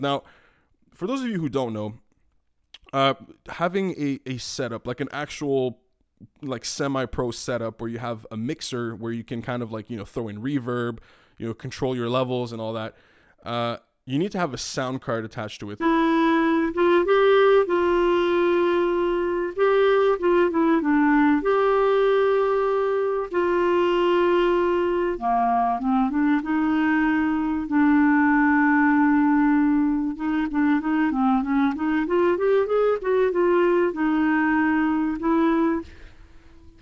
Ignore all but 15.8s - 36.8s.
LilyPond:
\new Staff \with { instrumentName = "clarinet" } { \time 4/4 \tempo 4 = 96 e'4. f'8 g'4 f'4~ | f'2 g'4 f'8 e'8 | d'4 g'2. | f'2. ais4 |
c'8 d'8 dis'2 d'4~ | d'2. dis'8 d'8 | dis'8 c'8 cis'8 dis'8 f'8 g'8 gis'8 fis'8 | f'4 dis'2 e'4 | }